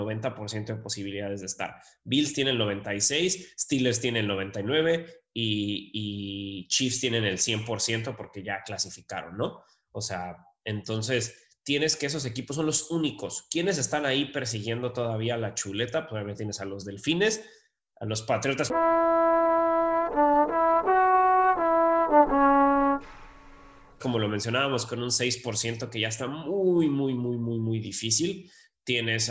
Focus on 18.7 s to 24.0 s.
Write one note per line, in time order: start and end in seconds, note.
18.70 20.11 E4
20.12 20.47 D4
20.48 20.84 E4
20.86 21.57 F#4
21.57 22.09 E4
22.09 22.27 D4
22.29 23.00 C#4